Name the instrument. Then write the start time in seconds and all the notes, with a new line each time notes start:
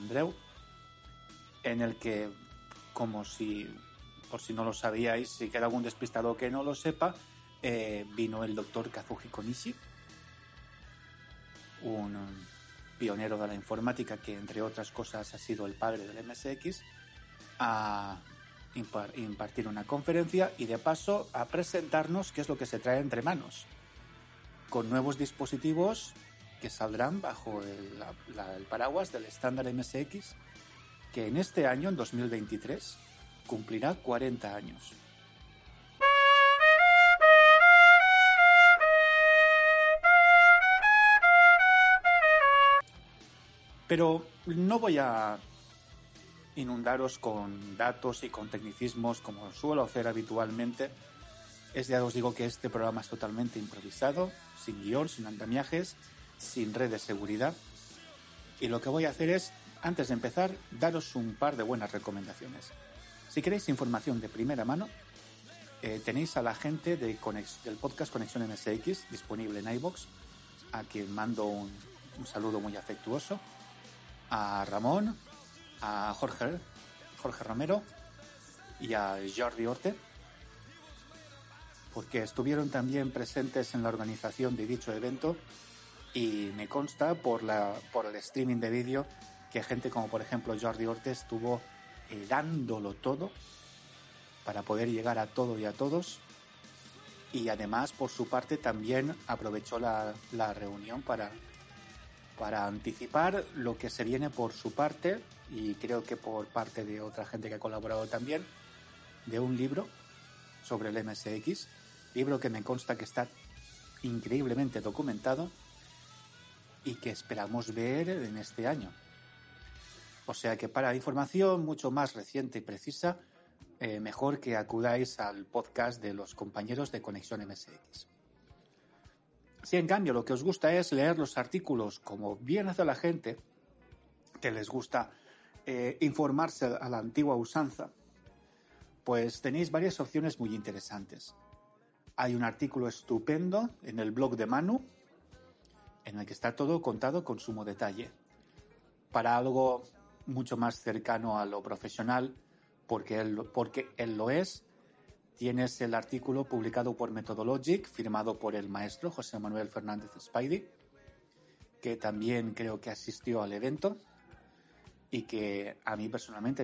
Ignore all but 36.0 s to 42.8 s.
trumpet
36.01 C#5
36.59 D#5
36.78 F5
37.20 D#5
37.59 F5
37.99 F#5
38.37 F5
38.79 D#5
40.03 F5
40.60 F#5
40.81 G#5
41.21 F5
41.58 F#5
42.03 F5
42.21 D#5
42.40 C#5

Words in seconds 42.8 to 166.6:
Pero no voy a inundaros con datos y con tecnicismos como suelo hacer habitualmente. Es ya os digo que este programa es totalmente improvisado, sin guion, sin andamiajes, sin red de seguridad. Y lo que voy a hacer es, antes de empezar, daros un par de buenas recomendaciones. Si queréis información de primera mano, eh, tenéis a la gente de del podcast Conexión MSX disponible en iBox, a quien mando un saludo muy afectuoso, a Ramón, a Jorge, Jorge Romero y a Jordi Orte, porque estuvieron también presentes en la organización de dicho evento y me consta por, la, por el streaming de vídeo que gente como por ejemplo Jordi Orte estuvo dándolo todo para poder llegar a todo y a todos. Y además por su parte también aprovechó la, la reunión para, para anticipar lo que se viene por su parte y creo que por parte de otra gente que ha colaborado también, de un libro sobre el MSX, libro que me consta que está increíblemente documentado y que esperamos ver en este año. O sea que para información mucho más reciente y precisa, eh, mejor que acudáis al podcast de los compañeros de Conexión MSX. Si en cambio lo que os gusta es leer los artículos como bien hace la gente, que les gusta eh, informarse a la antigua usanza, pues tenéis varias opciones muy interesantes. Hay un artículo estupendo en el blog de Manu, en el que está todo contado con sumo detalle. Para algo mucho más cercano a lo profesional, porque él, porque él lo es, tienes el artículo publicado por Methodologic, firmado por el maestro José Manuel Fernández Spidey, que también creo que asistió al evento y que a mí personalmente